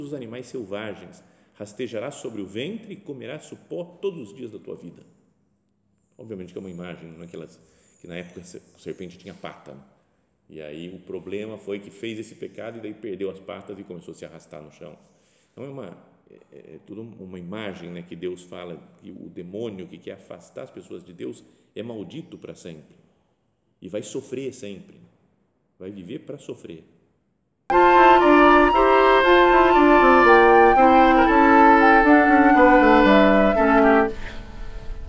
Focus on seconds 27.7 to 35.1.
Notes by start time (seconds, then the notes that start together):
27.70 F4 C5 A5
27.95 E4
28.20 D4 D5 A#5
28.72 E4 G4 C5
29.22 F4 A5
29.51 E4
29.73 D4 D5
30.01 C4
30.23 A#3 G5
30.75 C4 E4 C5
31.16 A#4
31.25 C#4 A4 A5
31.80 G5
32.03 D4 F#5
32.28 C#4
32.55 B3 B4
32.79 A3
33.03 G3 E5
33.55 A3 C#4 A4
33.82 G4